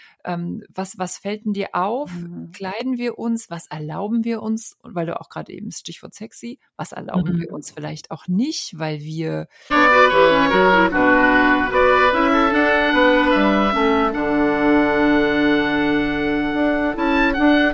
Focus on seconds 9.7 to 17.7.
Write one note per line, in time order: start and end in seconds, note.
9.70 10.11 B3
9.70 9.89 D4
9.70 9.88 C#5
9.70 10.09 D5
9.90 10.10 F#4
9.90 10.49 B4
10.09 10.51 E3
10.09 10.30 G4
10.09 10.89 C#5
10.30 10.50 C#4
10.49 10.91 F#3
10.49 10.70 F#4
10.49 10.89 A#4
10.72 10.90 E4
10.90 11.70 B2
10.90 11.68 D4
10.90 11.70 F#4
10.90 11.73 B4
11.68 12.11 B3
11.68 12.08 F#4
11.68 12.30 B4
11.68 12.13 D5
12.12 12.52 C#4
12.12 12.50 E4
12.12 12.53 E5
12.32 12.93 A4
12.50 13.70 D4
12.50 12.92 D4
12.50 13.30 F#5
12.92 13.32 B3
12.92 13.74 B4
13.30 13.74 G3
13.30 14.11 E5
13.70 14.14 A3
13.70 14.10 C#4
13.70 17.73 A4
14.12 16.53 D3
14.12 16.94 D4
14.12 16.95 F#5
16.53 16.94 D4
16.94 17.37 C#4
16.94 17.34 E4
16.94 17.33 A5
17.33 17.73 D4
17.33 17.73 F#5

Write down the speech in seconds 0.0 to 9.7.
Ähm, was, was fällt denn dir auf? Mhm. Kleiden wir uns? Was erlauben wir uns? Weil du auch gerade eben Stichwort sexy, was erlauben mhm. wir uns vielleicht auch nicht, weil wir